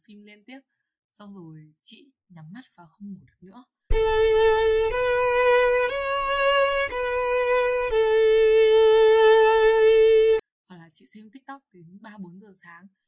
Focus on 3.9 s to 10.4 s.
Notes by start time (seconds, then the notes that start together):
3.92 A4
4.90 B4
5.89 C#5
6.90 B4
7.90 A4